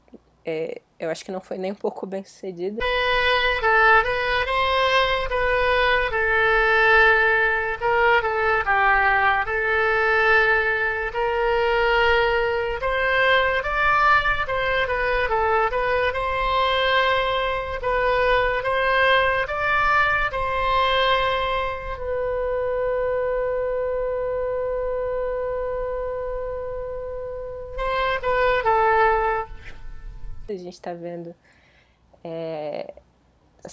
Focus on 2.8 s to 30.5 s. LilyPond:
\new Staff \with { instrumentName = "oboe" } { \time 4/4 \tempo 4 = 72 b'4 a'8 b'8 c''4 b'4 | a'2 ais'8 a'8 g'4 | a'2 ais'2 | c''4 d''4 c''8 b'8 a'8 b'8 |
c''2 b'4 c''4 | d''4 c''2 b'4~ | b'1~ | b'2 c''8 b'8 a'4 | }